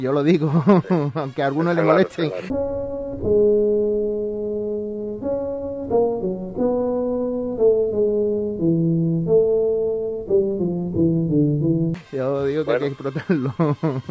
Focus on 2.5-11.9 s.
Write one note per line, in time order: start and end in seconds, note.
2.50 3.17 C#4
3.23 5.21 G#3
5.21 5.89 C#4
5.90 6.20 A#3
6.20 6.54 F#3
6.57 7.57 B3
7.57 7.91 A3
7.91 8.59 G#3
8.59 9.26 E3
9.26 10.27 A3
10.28 10.59 G3
10.59 10.92 F3
10.95 11.28 E3
11.28 11.61 D3
11.61 11.94 E3